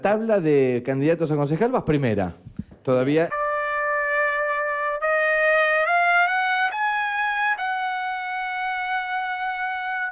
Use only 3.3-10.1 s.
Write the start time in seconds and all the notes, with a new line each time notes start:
3.30 D5
5.00 D#5
5.86 F5
6.27 F#5
6.71 G#5
7.57 F#5